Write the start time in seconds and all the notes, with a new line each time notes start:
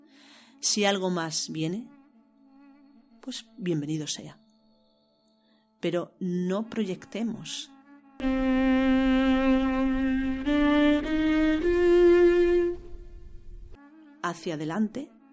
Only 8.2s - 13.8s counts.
8.20 C4
10.45 D4
11.04 D#4
11.61 F4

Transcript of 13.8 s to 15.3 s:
hacia adelante